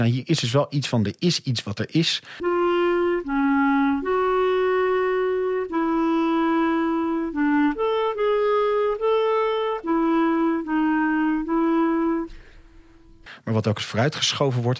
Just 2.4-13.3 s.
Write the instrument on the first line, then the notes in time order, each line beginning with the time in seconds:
clarinet
2.40 F4
3.23 C#4
4.02 F#4
5.70 E4
7.32 D4
7.75 A4
8.15 G#4
8.98 A4
9.83 E4
10.63 D#4
11.44 E4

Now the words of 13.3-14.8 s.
maar wat ook vooruitgeschoven wordt.